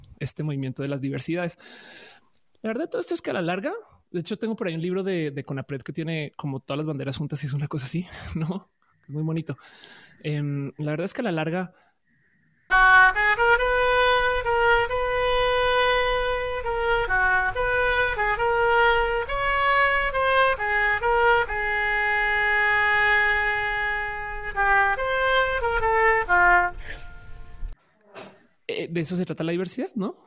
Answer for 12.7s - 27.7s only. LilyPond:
\new Staff \with { instrumentName = "oboe" } { \time 4/4 \tempo 4 = 137 fis'4 gis'8 ais'8 b'2 | ais'4 b'2.~ | b'4 ais'4 fis'4 b'4~ | b'8 gis'8 ais'2 cis''4~ |
cis''4 c''4 gis'4 ais'4 | gis'1~ | gis'2. g'4 | c''4. ais'8 a'4 f'4 | }